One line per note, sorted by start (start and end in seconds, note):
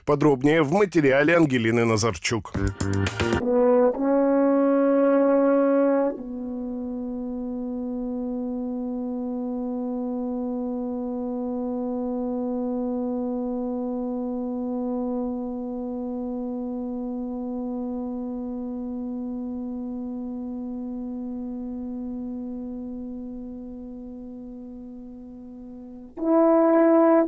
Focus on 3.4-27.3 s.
3.40 3.93 B3
3.93 6.15 C#4
6.17 26.17 B3
26.17 27.27 E4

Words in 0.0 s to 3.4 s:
Подробнее в материале Ангелины Назарчук.